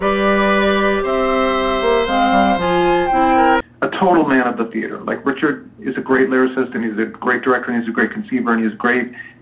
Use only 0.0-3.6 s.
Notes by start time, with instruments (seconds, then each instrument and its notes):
0.00 bassoon G3, clarinet G4, oboe B4, flute D5
1.03 bassoon C4, oboe C5, flute E5
1.81 bassoon A#3
2.06 bassoon G#3, clarinet C4, flute F5
2.31 bassoon G3
2.56 bassoon F3, clarinet F4, flute G#5
3.06 bassoon C4, clarinet E4, flute G5
3.36 oboe A#4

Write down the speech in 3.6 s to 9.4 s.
a total man of the theater. Like Richard is a great lyricist and he's a great director and he's a great conceiver and he's great